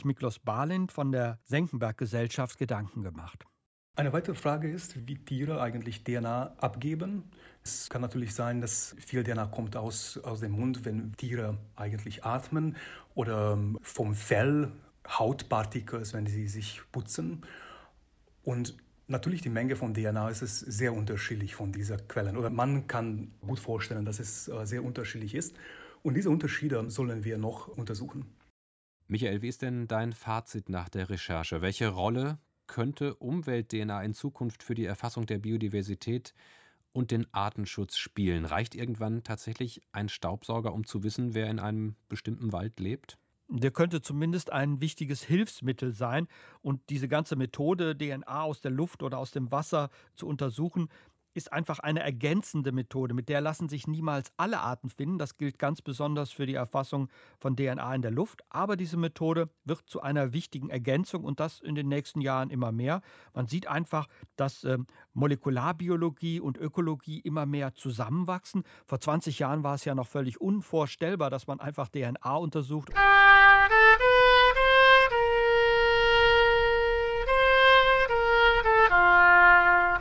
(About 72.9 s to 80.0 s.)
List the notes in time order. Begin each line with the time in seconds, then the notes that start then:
72.95 G4
73.69 A4
73.99 B4
74.55 C5
75.10 A#4
77.26 C5
78.08 A#4
78.64 A4
78.89 F4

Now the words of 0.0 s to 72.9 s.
Miklos Balint von der Senckenberg-Gesellschaft Gedanken gemacht. Eine weitere Frage ist, wie Tiere eigentlich DNA abgeben. Es kann natürlich sein, dass viel DNA kommt aus, aus dem Mund, wenn Tiere eigentlich atmen oder vom Fell Hautpartikels, wenn sie sich putzen. Und natürlich die Menge von DNA ist es sehr unterschiedlich von dieser Quellen. Oder man kann gut vorstellen, dass es äh, sehr unterschiedlich ist. Und diese Unterschiede sollen wir noch untersuchen. Michael, wie ist denn dein Fazit nach der Recherche? Welche Rolle könnte Umwelt-DNA in Zukunft für die Erfassung der Biodiversität und den Artenschutz spielen? Reicht irgendwann tatsächlich ein Staubsauger, um zu wissen, wer in einem bestimmten Wald lebt? Der könnte zumindest ein wichtiges Hilfsmittel sein. Und diese ganze Methode, DNA aus der Luft oder aus dem Wasser zu untersuchen, ist einfach eine ergänzende Methode. Mit der lassen sich niemals alle Arten finden. Das gilt ganz besonders für die Erfassung von DNA in der Luft. Aber diese Methode wird zu einer wichtigen Ergänzung und das in den nächsten Jahren immer mehr. Man sieht einfach, dass äh, Molekularbiologie und Ökologie immer mehr zusammenwachsen. Vor 20 Jahren war es ja noch völlig unvorstellbar, dass man einfach DNA untersucht